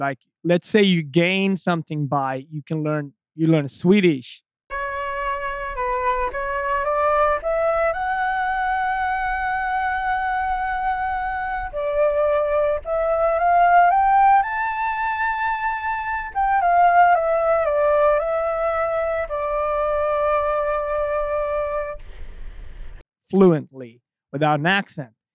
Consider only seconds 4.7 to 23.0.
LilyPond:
\new Staff \with { instrumentName = "flute" } { \time 4/4 \tempo 4 = 111 cis''2 b'4 cis''4 | d''4 e''4 fis''2~ | fis''1~ | fis''4 d''2 e''4 |
f''4 g''4 a''2~ | a''4. g''8 f''4 e''4 | d''4 e''2 d''4~ | d''1 | }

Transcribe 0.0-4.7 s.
Like, let's say you gain something by you can learn you learn Swedish